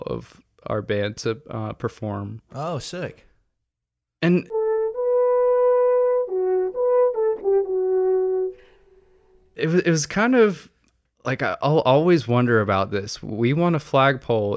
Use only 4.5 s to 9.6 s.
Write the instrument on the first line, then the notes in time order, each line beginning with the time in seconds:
horn
4.50 A4
4.94 B4
6.27 F#4
6.74 B4
7.14 A4
7.42 G4
7.64 F#4